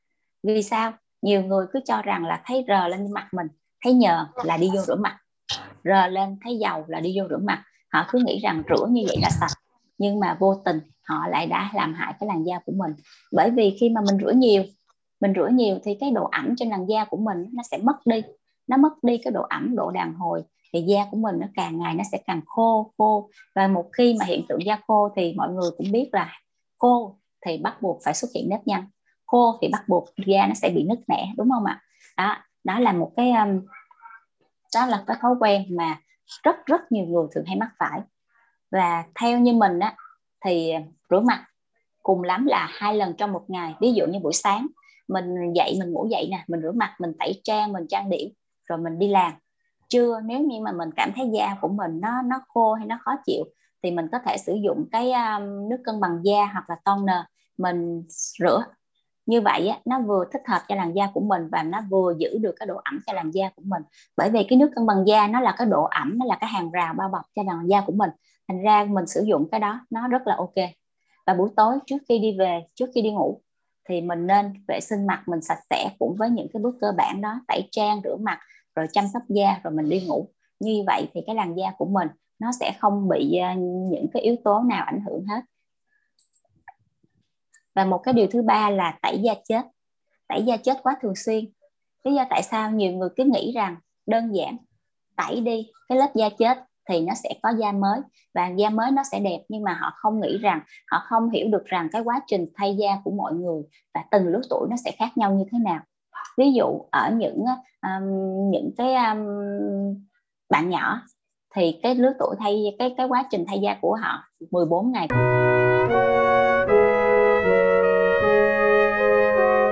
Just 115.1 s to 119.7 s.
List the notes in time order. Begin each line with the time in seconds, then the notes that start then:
115.10 B2 D#4 F#4 B4
115.86 A#3 C#5 F#5
115.92 F#4
116.67 G#3 G#4 B4 E5
117.42 F#3 A#4 C#5
117.82 D#5
118.20 G#3 G#4
118.96 C5
119.36 F#4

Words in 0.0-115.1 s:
Vì sao? Nhiều người cứ cho rằng là thấy rờ lên mặt mình, thấy nhờ là đi vô rửa mặt. Rờ lên, thấy dầu là đi vô rửa mặt. Họ cứ nghĩ rằng rửa như vậy là sạch, nhưng mà vô tình họ lại đã làm hại cái làn da của mình. Bởi vì khi mà mình rửa nhiều, mình rửa nhiều thì cái độ ẩm trên làn da của mình nó sẽ mất đi, nó mất đi cái độ ẩm, độ đàn hồi thì da của mình nó càng ngày nó sẽ càng khô khô. Và một khi mà hiện tượng da khô thì mọi người cũng biết là khô thì bắt buộc phải xuất hiện nếp nhăn. Khô thì bắt buộc da nó sẽ bị nứt nẻ đúng không ạ? Đó đó là một cái um, đó là cái thói quen mà rất rất nhiều người thường hay mắc phải. Và theo như mình á thì rửa mặt cùng lắm là hai lần trong một ngày. Ví dụ như buổi sáng mình dậy mình ngủ dậy nè mình rửa mặt mình tẩy trang mình trang điểm rồi mình đi làm trưa nếu như mà mình cảm thấy da của mình nó nó khô hay nó khó chịu thì mình có thể sử dụng cái um, nước cân bằng da hoặc là toner mình rửa. Như vậy á, nó vừa thích hợp cho làn da của mình và nó vừa giữ được cái độ ẩm cho làn da của mình. Bởi vì cái nước cân bằng da nó là cái độ ẩm nó là cái hàng rào bao bọc cho làn da của mình. Thành ra mình sử dụng cái đó nó rất là ok. Và buổi tối trước khi đi về trước khi đi ngủ thì mình nên vệ sinh mặt mình sạch sẽ cũng với những cái bước cơ bản đó. Tẩy trang rửa mặt rồi chăm sóc da, rồi mình đi ngủ. Như vậy thì cái làn da của mình nó sẽ không bị à, những cái yếu tố nào ảnh hưởng hết. Và một cái điều thứ ba là tẩy da chết. Tẩy da chết quá thường xuyên. Lý do tại sao nhiều người cứ nghĩ rằng đơn giản tẩy đi cái lớp da chết thì nó sẽ có da mới và da mới nó sẽ đẹp, nhưng mà họ không nghĩ rằng, họ không hiểu được rằng cái quá trình thay da của mọi người và từng lứa tuổi nó sẽ khác nhau như thế nào ví dụ ở những um, những cái um, bạn nhỏ thì cái lứa tuổi thay cái cái quá trình thay da của họ 14 ngày